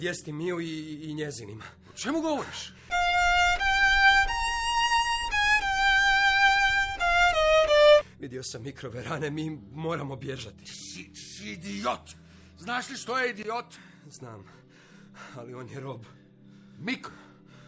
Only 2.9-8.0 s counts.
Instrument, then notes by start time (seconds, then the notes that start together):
violin
2.90 F5
3.58 G5
4.27 A#5
5.31 G#5
5.61 G5
6.99 F5
7.33 D#5
7.67 D5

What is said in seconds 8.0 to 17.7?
Vidio sam mikrove rane, mi moramo bježati. Si, si idiot! Znaš li što je idiot? Znam, ali on je rob. Mikro,